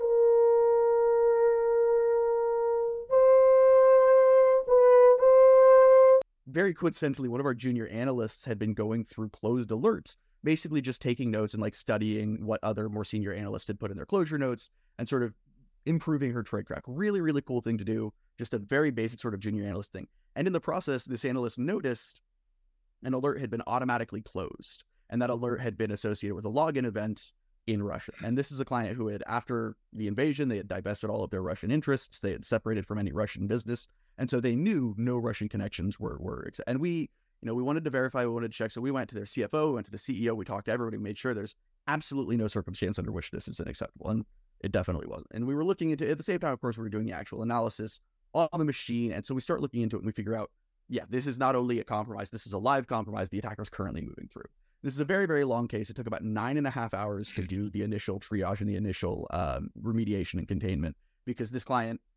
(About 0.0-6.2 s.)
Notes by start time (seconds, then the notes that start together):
0.00 A#4
3.09 C5
4.67 B4
5.18 C5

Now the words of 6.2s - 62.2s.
very coincidentally, one of our junior analysts had been going through closed alerts, basically just taking notes and like studying what other more senior analysts had put in their closure notes and sort of improving her tradecraft. Really, really cool thing to do. Just a very basic sort of junior analyst thing. And in the process, this analyst noticed an alert had been automatically closed, and that alert had been associated with a login event in Russia. And this is a client who had, after the invasion, they had divested all of their Russian interests. They had separated from any Russian business. And so they knew no Russian connections were, were, and we, you know, we wanted to verify, we wanted to check. So we went to their CFO, we went to the CEO, we talked to everybody, made sure there's absolutely no circumstance under which this is unacceptable. And it definitely wasn't. And we were looking into, at the same time, of course, we were doing the actual analysis on the machine. And so we start looking into it and we figure out, yeah, this is not only a compromise, this is a live compromise the attacker is currently moving through. This is a very, very long case. It took about nine and a half hours to do the initial triage and the initial um, remediation and containment because this client,